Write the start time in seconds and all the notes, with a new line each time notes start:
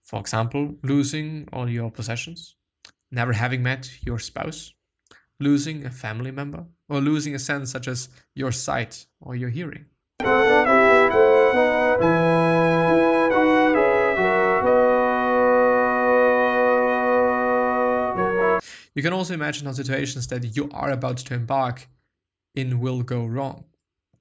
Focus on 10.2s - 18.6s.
10.20 A3 C4 A4 F#5
10.45 B3 D4
10.65 C4 E4 G4 E5
10.88 B3
11.10 A3 C5 F#5
11.52 B3 D#4 B4
11.98 E3 E4 G#5
12.87 E4
13.30 D#4 F#4 F#5
13.74 C#4 G#4 E5
14.16 F#3 F#4 A#4
14.61 B3 B4 D#5
18.15 F#3 A#4 C#5
18.40 E4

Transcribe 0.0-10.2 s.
For example, losing all your possessions, never having met your spouse, losing a family member, or losing a sense such as your sight or your hearing.